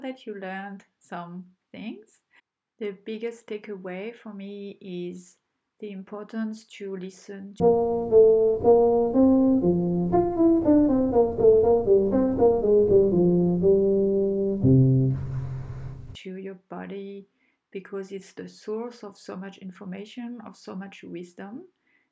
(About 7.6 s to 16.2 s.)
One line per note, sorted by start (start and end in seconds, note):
7.60 8.10 A#3
8.10 8.60 A3
8.63 9.13 A#3
9.13 9.62 C4
9.62 10.12 F3
10.12 10.36 F4
10.36 10.61 E4
10.64 10.88 D4
10.88 11.12 C4
11.12 11.37 A#3
11.38 11.63 A3
11.63 11.86 A#3
11.86 12.11 G3
12.11 12.36 C4
12.38 12.62 A#3
12.62 12.87 G#3
12.89 13.11 G3
13.11 13.61 F3
13.61 14.61 G3
14.62 15.12 C3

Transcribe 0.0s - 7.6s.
that you learned some things. The biggest takeaway for me is the importance to listen